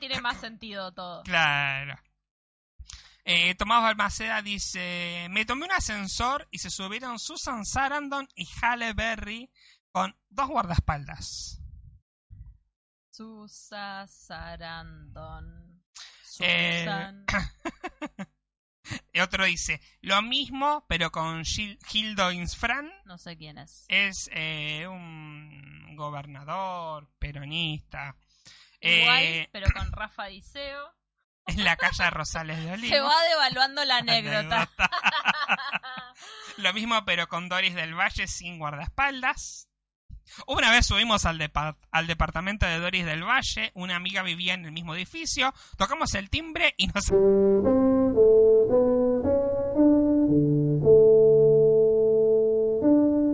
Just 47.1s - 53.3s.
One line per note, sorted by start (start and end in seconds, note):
47.10 47.63 G3
47.63 48.14 C4
48.14 48.67 A3
48.69 49.22 B3
49.23 49.75 C#4
49.75 50.27 D4
50.27 50.80 D3
50.83 52.81 A3
52.81 53.34 D4